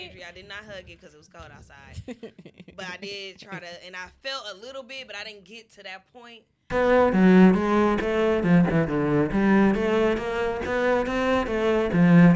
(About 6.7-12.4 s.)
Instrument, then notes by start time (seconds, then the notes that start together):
cello
6.71 B3
7.12 F#3
7.54 G#3
8.00 A3
8.43 F3
8.70 E3
8.87 D3
9.32 G3
9.75 A3
10.17 A#3
10.65 B3
11.06 C4
11.46 A3
11.92 F3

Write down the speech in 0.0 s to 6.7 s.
Energy. I did not hug it because it was cold outside. but I did try to, and I felt a little bit, but I didn't get to that point.